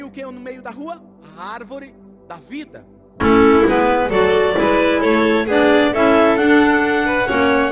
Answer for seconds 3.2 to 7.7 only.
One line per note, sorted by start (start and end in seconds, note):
3.20 3.63 A3
3.20 3.64 C#4
3.20 4.08 E4
3.20 3.67 A4
3.65 4.10 G#3
3.65 4.10 B3
3.65 4.10 B4
4.08 4.55 F#3
4.08 4.54 F#4
4.08 4.54 A4
4.08 5.01 D5
4.54 5.03 G#3
4.54 5.45 E4
4.54 5.00 B4
5.00 5.47 A3
5.00 5.45 A4
5.00 5.46 C#5
5.46 5.93 B3
5.46 5.94 D4
5.46 5.91 G#4
5.46 5.94 D5
5.92 6.36 C#4
5.92 6.39 E4
5.92 7.05 A4
5.92 6.37 E5
6.36 7.27 D4
6.36 7.26 D4
6.36 7.71 F#5
7.05 7.27 B4
7.26 7.71 A#3
7.26 7.71 C#4
7.26 7.71 C#5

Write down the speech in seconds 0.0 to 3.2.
o que no meio da rua? A árvore da vida.